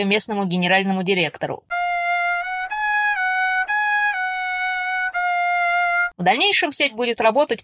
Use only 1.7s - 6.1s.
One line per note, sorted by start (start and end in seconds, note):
1.70 2.42 F5
2.42 2.67 F#5
2.69 3.16 G#5
3.16 3.65 F#5
3.67 4.13 G#5
4.13 5.11 F#5
5.13 6.11 F5